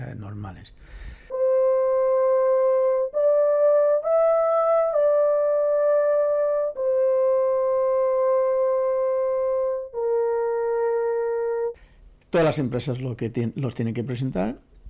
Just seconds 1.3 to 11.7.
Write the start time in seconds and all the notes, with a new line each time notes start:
1.30 C5
3.13 D5
4.03 E5
4.93 D5
6.75 C5
9.93 A#4